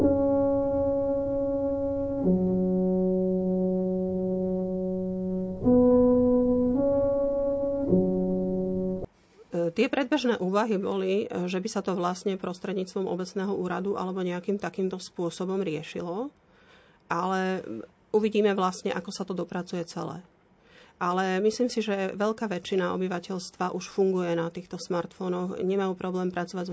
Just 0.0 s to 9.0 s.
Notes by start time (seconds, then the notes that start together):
0.00 C#4
2.23 F#3
5.63 B3
6.74 C#4
7.89 F#3